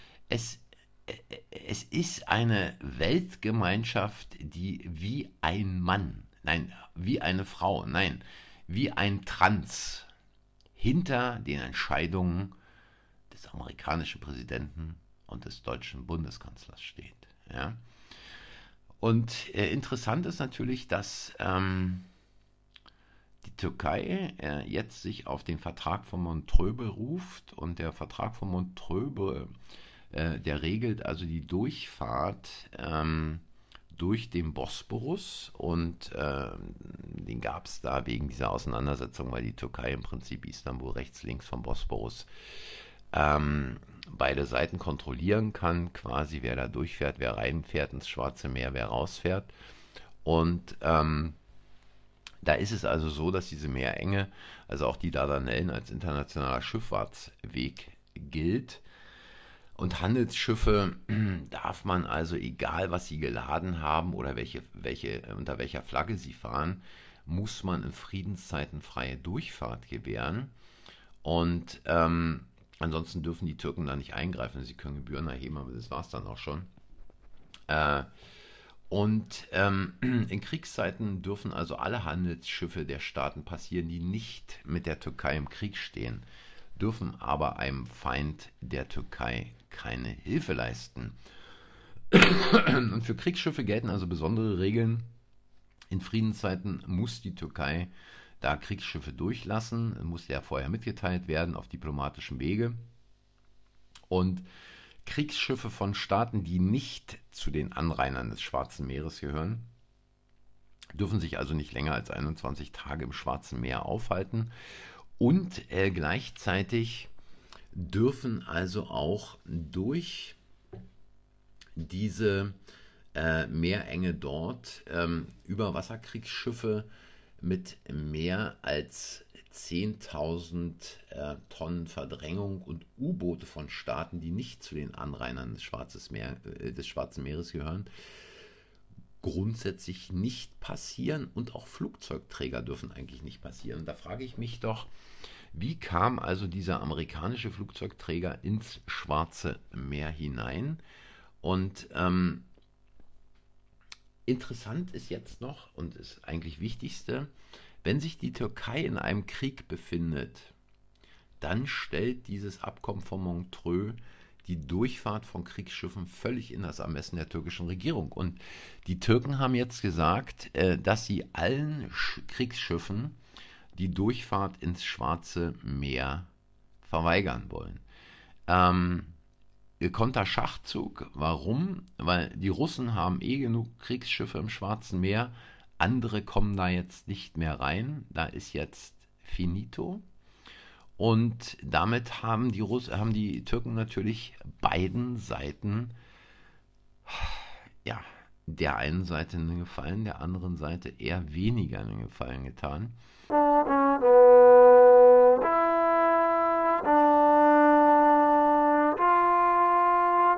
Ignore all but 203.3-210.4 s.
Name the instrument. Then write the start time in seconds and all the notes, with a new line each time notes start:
trombone
203.30 D4
203.67 C#4
204.00 B3
205.42 E4
206.85 D4
208.97 F4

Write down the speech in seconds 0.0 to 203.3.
es, es ist eine Weltgemeinschaft, die wie ein Mann, nein, wie eine Frau, nein, wie ein Trans hinter den Entscheidungen des amerikanischen Präsidenten und des deutschen Bundeskanzlers steht. Ja? Und äh, interessant ist natürlich, dass ähm, die Türkei äh, jetzt sich auf den Vertrag von Montreux beruft und der Vertrag von Montreux, äh, der regelt also die Durchfahrt ähm, durch den Bosporus und äh, den gab es da wegen dieser Auseinandersetzung, weil die Türkei im Prinzip Istanbul rechts, links vom Bosporus ähm, beide Seiten kontrollieren kann, quasi wer da durchfährt, wer reinfährt ins Schwarze Meer, wer rausfährt. Und ähm, da ist es also so, dass diese Meerenge, also auch die Dardanellen als internationaler Schifffahrtsweg gilt. Und Handelsschiffe darf man also, egal was sie geladen haben oder welche, welche, unter welcher Flagge sie fahren, muss man in Friedenszeiten freie Durchfahrt gewähren. Und ähm, ansonsten dürfen die Türken da nicht eingreifen. Sie können Gebühren erheben, aber das war es dann auch schon. Äh, und ähm, in Kriegszeiten dürfen also alle Handelsschiffe der Staaten passieren, die nicht mit der Türkei im Krieg stehen, dürfen aber einem Feind der Türkei keine Hilfe leisten. Und für Kriegsschiffe gelten also besondere Regeln. In Friedenszeiten muss die Türkei da Kriegsschiffe durchlassen, muss ja vorher mitgeteilt werden auf diplomatischem Wege. Und Kriegsschiffe von Staaten, die nicht zu den Anrainern des Schwarzen Meeres gehören, dürfen sich also nicht länger als 21 Tage im Schwarzen Meer aufhalten und äh, gleichzeitig dürfen also auch durch diese äh, Meerenge dort ähm, Überwasserkriegsschiffe mit mehr als 10.000 äh, Tonnen Verdrängung und U-Boote von Staaten, die nicht zu den Anrainern des, Meer, äh, des Schwarzen Meeres gehören, grundsätzlich nicht passieren und auch Flugzeugträger dürfen eigentlich nicht passieren. Da frage ich mich doch, wie kam also dieser amerikanische Flugzeugträger ins Schwarze Meer hinein? Und ähm, interessant ist jetzt noch und ist eigentlich wichtigste, wenn sich die Türkei in einem Krieg befindet, dann stellt dieses Abkommen von Montreux die Durchfahrt von Kriegsschiffen völlig in das Ermessen der türkischen Regierung. Und die Türken haben jetzt gesagt, äh, dass sie allen Kriegsschiffen die Durchfahrt ins Schwarze Meer verweigern wollen. Ähm, gekonnter Schachzug. Warum? Weil die Russen haben eh genug Kriegsschiffe im Schwarzen Meer andere kommen da jetzt nicht mehr rein. Da ist jetzt finito. Und damit haben die, Russ haben die Türken natürlich beiden Seiten, ja, der einen Seite einen Gefallen, der anderen Seite eher weniger einen Gefallen getan.